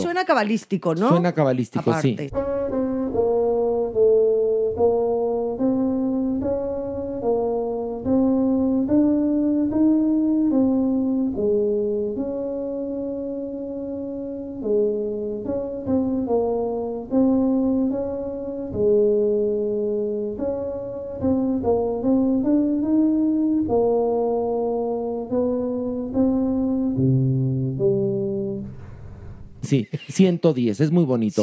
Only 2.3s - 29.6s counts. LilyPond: \new Staff \with { instrumentName = "tuba" } { \time 4/4 \tempo 4 = 73 cis'8 c'8 ais4 a4 ais4 | c'4 cis'4 ais4 c'4 | d'4 dis'4 c'4 gis4 | cis'2. gis4 |
cis'8 c'8 ais4 c'4 cis'4 | gis2 cis'4 c'8 ais8 | c'8 d'8 dis'4 ais2 | b4 c'4 c4 g4 | }